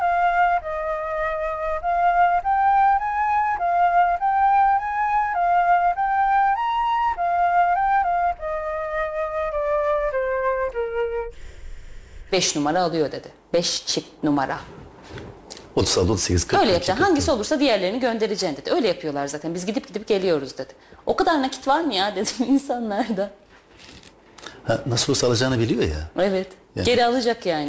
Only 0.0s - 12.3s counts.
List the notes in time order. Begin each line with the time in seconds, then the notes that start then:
0.00 F5
0.61 D#5
1.81 F5
2.43 G5
2.98 G#5
3.58 F5
4.19 G5
4.78 G#5
5.34 F5
5.95 G5
6.55 A#5
7.17 F5
7.75 G5
8.03 F5
8.38 D#5
9.52 D5
10.12 C5
10.73 A#4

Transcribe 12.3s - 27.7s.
5 numara alıyor dedi. 5 çift numara. 36, 38, 40. Öyle yapacaksın. Hangisi olursa diğerlerini göndereceksin dedi. Öyle yapıyorlar zaten. Biz gidip gidip geliyoruz dedi. O kadar nakit var mı ya dedim insanlarda. Ha, nasıl olsa alacağını biliyor ya. Evet. Yani- Geri alacak yani.